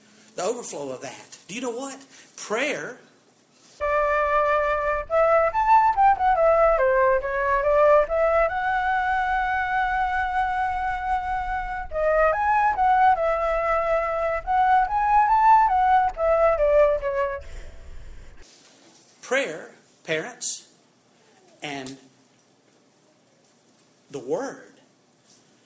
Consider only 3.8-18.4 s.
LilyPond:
\new Staff \with { instrumentName = "flute" } { \time 4/4 \tempo 4 = 141 d''2. e''4 | a''4 g''8 fis''8 e''4 c''4 | cis''4 d''4 e''4 fis''4~ | fis''1~ |
fis''2. dis''4 | gis''4 fis''4 e''2~ | e''4 fis''4 gis''4 a''4 | fis''4 e''4 d''4 cis''4 | }